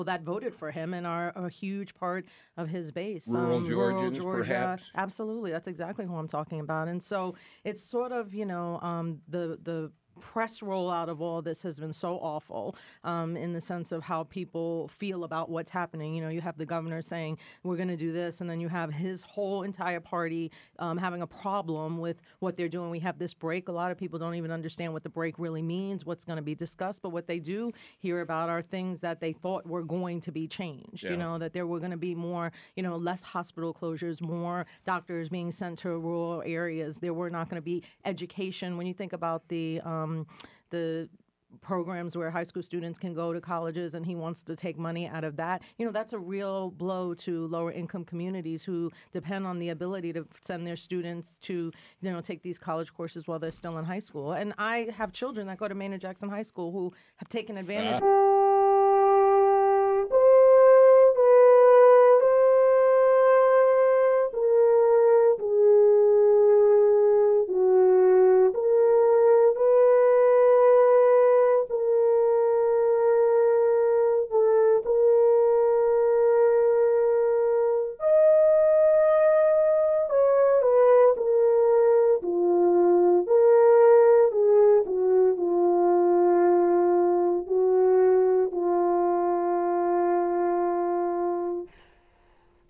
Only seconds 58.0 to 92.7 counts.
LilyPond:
\new Staff \with { instrumentName = "horn" } { \time 4/4 \tempo 4 = 57 g'2 c''4 b'4 | c''2 ais'4 gis'4~ | gis'4 fis'4 ais'4 b'4~ | b'4 ais'2~ ais'8 a'8 |
ais'2. dis''4~ | dis''4 cis''8 b'8 ais'4 f'4 | ais'4 gis'8 fis'8 f'2 | fis'4 f'2. | }